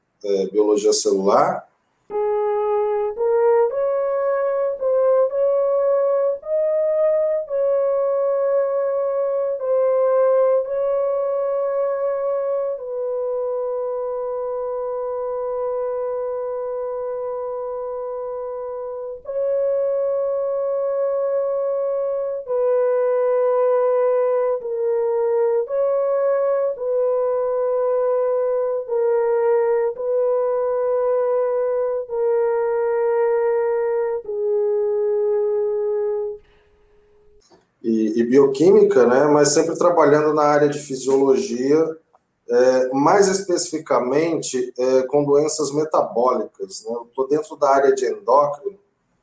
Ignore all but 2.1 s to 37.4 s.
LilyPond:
\new Staff \with { instrumentName = "horn" } { \time 4/4 \tempo 4 = 56 gis'4 ais'8 cis''4 c''8 cis''4 | dis''4 cis''2 c''4 | cis''2 b'2~ | b'1 |
cis''2. b'4~ | b'4 ais'4 cis''4 b'4~ | b'4 ais'4 b'2 | ais'2 gis'2 | }